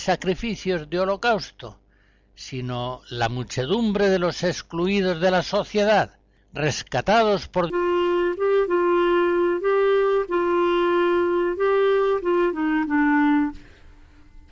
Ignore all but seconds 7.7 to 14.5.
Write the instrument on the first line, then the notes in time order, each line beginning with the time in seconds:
clarinet
7.70 F4
8.37 G4
8.67 F4
9.60 G4
10.28 F4
11.56 G4
12.21 F4
12.52 D#4
12.86 D4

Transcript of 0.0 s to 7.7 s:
sacrificios de holocausto, sino la muchedumbre de los excluidos de la sociedad, rescatados por